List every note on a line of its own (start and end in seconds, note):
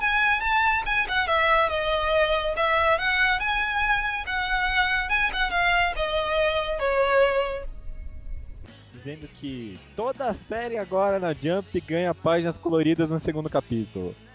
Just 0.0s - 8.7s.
0.00 0.40 G#5
0.40 0.83 A5
0.85 1.07 G#5
1.08 1.27 F#5
1.27 1.69 E5
1.69 2.54 D#5
2.56 2.98 E5
2.98 3.39 F#5
3.39 4.24 G#5
4.26 5.09 F#5
5.09 5.30 G#5
5.32 5.50 F#5
5.50 5.93 F5
5.96 6.79 D#5
6.79 7.64 C#5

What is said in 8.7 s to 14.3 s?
dizendo que toda a série agora na Jump ganha páginas coloridas no segundo capítulo.